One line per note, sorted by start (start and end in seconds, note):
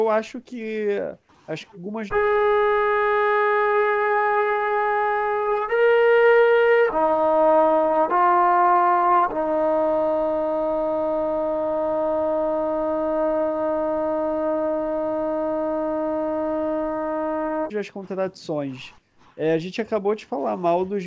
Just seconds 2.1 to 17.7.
2.11 5.69 G#4
5.69 6.89 A#4
6.92 8.09 D#4
8.09 9.29 F4
9.31 17.70 D#4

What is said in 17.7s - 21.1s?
das contradições é, a gente acabou de falar mal dos